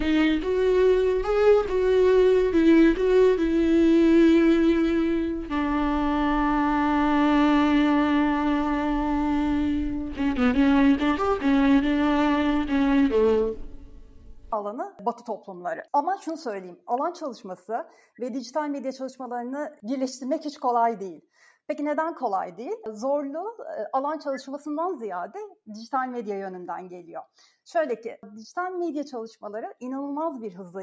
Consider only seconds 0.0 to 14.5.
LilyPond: \new Staff \with { instrumentName = "viola" } { \time 4/4 \tempo 4 = 142 dis'4 fis'2 gis'4 | fis'2 e'4 fis'4 | e'1~ | e'4 d'2.~ |
d'1~ | d'1 | cis'8 b8 cis'4 d'8 g'8 cis'4 | d'2 cis'4 a4 | }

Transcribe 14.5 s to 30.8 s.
alanı batı toplumları. Ama şunu söyleyeyim, alan çalışması ve dijital medya çalışmalarını birleştirmek hiç kolay değil. Peki neden kolay değil? Zorlu e, alan çalışmasından ziyade dijital medya yönünden geliyor. Şöyle ki dijital medya çalışmaları inanılmaz bir hızla